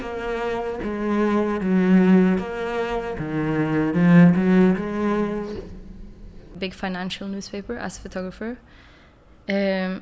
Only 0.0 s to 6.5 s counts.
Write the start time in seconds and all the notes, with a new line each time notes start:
0.00 A#3
0.83 G#3
1.60 F#3
2.38 A#3
3.18 D#3
3.93 F3
4.36 F#3
4.75 G#3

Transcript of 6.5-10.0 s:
big financial newspaper, as a photographer. Um,